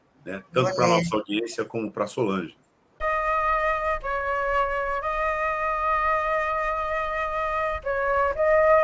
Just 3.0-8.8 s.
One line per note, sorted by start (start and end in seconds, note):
3.00 4.00 D#5
4.02 5.01 C#5
5.01 7.81 D#5
7.83 8.34 C#5
8.35 8.83 D#5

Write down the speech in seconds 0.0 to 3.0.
né? tanto para a nossa audiência como para a Solange.